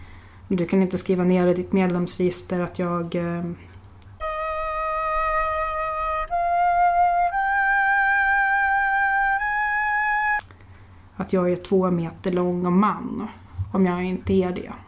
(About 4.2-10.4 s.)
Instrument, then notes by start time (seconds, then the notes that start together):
flute
4.20 D#5
6.29 F5
7.31 G5
9.38 G#5